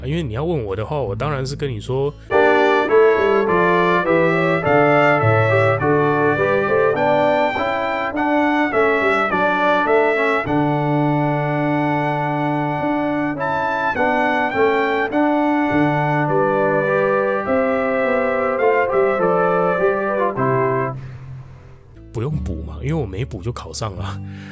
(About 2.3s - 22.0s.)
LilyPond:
<<
  \new Staff \with { instrumentName = "trumpet" } { \time 4/4 \tempo 4 = 103 d''4 cis''4 d''4 e''4 | f''4 e''4 d''2 | g''2 fis''4 e''4 | d''4 e''4 fis''2~ |
fis''2. a''4 | fis''4 g''4 fis''2 | d''2 e''2 | f''8 e''8 d''2 c''4 | }
  \new Staff \with { instrumentName = "horn" } { \time 4/4 g'4 a'2 b'8 cis''8 | d''4 cis''4 a'4 b'8 c''8 | d''4 a'2.~ | a'1~ |
a'1~ | a'1 | b'2 c''2~ | c''2~ c''8 b'8 g'4 | }
  \new Staff \with { instrumentName = "trombone" } { \time 4/4 d'4 e'4 f'4 g'4 | a'4. g'8 fis'4 g'4 | d'4 e'4 d'4 cis'4 | d'4. cis'8 d'2~ |
d'2. e'4 | d'4 cis'4 d'2~ | d'4 g'2. | f'8 g'8 a'4 g'8. f'16 e'4 | }
  \new Staff \with { instrumentName = "tuba" } { \time 4/4 ais4 a8 g8 f4 e4 | d4 a,4 d4 g8 a8 | b4 cis'4 d'4 a8 g8 | fis4 a4 d2~ |
d2 d'4 cis'4 | b4 a4 d'4 d4 | g2 c'4 b4 | a8 g8 f4 g4 c4 | }
>>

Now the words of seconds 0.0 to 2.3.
因为你要问我的话，我当然是跟你说